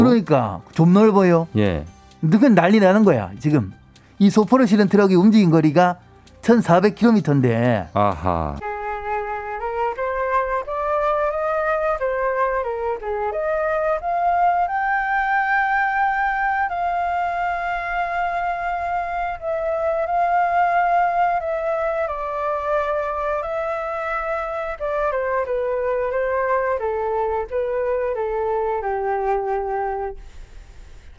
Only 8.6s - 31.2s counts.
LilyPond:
\new Staff \with { instrumentName = "flute" } { \time 4/4 \tempo 4 = 89 gis'4. ais'8 c''4 d''4 | dis''4 c''4 ais'8 gis'8 dis''4 | f''4 g''2. | f''1 |
e''4 f''2 e''4 | d''2 e''2 | d''8 c''8 b'4 c''4 a'4 | b'4 a'4 g'2 | }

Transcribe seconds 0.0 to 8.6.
그러니까 좀 넓어요. 예. 누군 난리 나는 거야 지금. 이 소포를 실은 트럭이 움직인 거리가 1,400km인데. 아하.